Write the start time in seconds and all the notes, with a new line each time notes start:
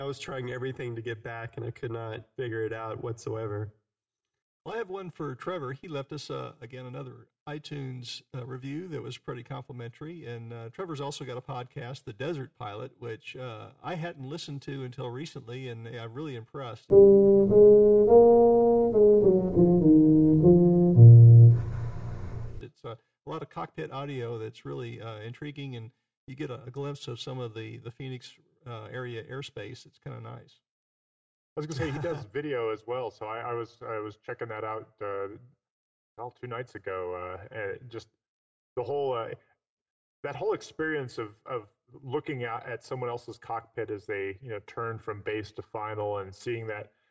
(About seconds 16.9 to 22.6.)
16.90 G3
17.49 G#3
18.07 A#3
18.93 G#3
19.23 F#3
19.56 F3
19.80 D#3
20.42 F3
20.95 A#2